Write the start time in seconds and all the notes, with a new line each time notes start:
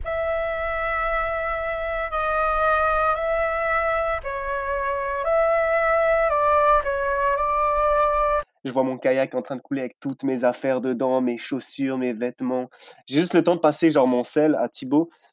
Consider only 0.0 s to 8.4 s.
0.04 E5
2.11 D#5
3.15 E5
4.23 C#5
5.24 E5
6.29 D5
6.84 C#5
7.36 D5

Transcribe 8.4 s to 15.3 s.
Je vois mon kayak en train de couler avec toutes mes affaires dedans, mes chaussures, mes vêtements. J'ai juste le temps de passer genre mon sel à Thibaut.